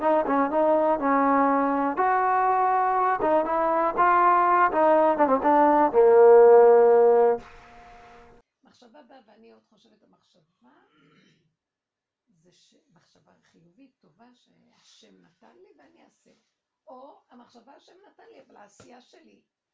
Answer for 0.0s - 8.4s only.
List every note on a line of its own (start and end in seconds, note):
0.00 0.25 D#4
0.26 0.50 C#4
0.50 0.99 D#4
0.99 1.96 C#4
1.96 3.19 F#4
3.21 3.45 D#4
3.45 3.94 E4
3.97 4.71 F4
4.71 5.17 D#4
5.17 5.27 D4
5.27 5.39 C4
5.43 5.92 D4
5.92 7.39 A#3